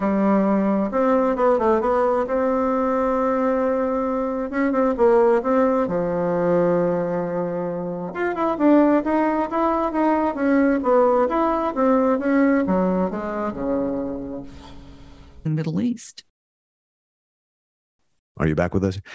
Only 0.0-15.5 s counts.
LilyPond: \new Staff \with { instrumentName = "bassoon" } { \time 4/4 \tempo 4 = 133 g2 c'4 b8 a8 | b4 c'2.~ | c'2 cis'8 c'8 ais4 | c'4 f2.~ |
f2 f'8 e'8 d'4 | dis'4 e'4 dis'4 cis'4 | b4 e'4 c'4 cis'4 | fis4 gis4 cis2 | }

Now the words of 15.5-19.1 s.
the Middle East. Are you back with us?